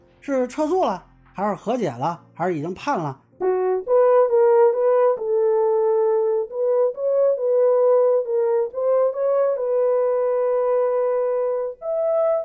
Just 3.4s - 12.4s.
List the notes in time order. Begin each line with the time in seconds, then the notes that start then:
3.40 F#4
3.86 B4
4.29 A#4
4.73 B4
5.17 A4
6.49 B4
6.94 C#5
7.37 B4
8.25 A#4
8.73 C5
9.13 C#5
9.56 B4
11.81 E5